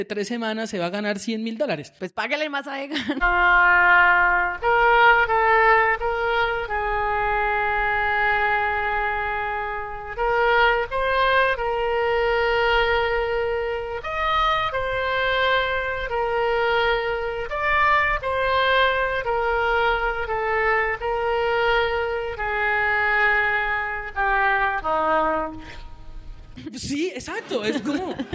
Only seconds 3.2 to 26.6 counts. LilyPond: \new Staff \with { instrumentName = "oboe" } { \time 4/4 \tempo 4 = 86 f'2 ais'4 a'4 | ais'4 gis'2.~ | gis'2 ais'4 c''4 | ais'2.~ ais'8 dis''8~ |
dis''8 c''2 ais'4.~ | ais'8 d''4 c''4. ais'4~ | ais'8 a'4 ais'2 gis'8~ | gis'2 g'4 dis'4 | }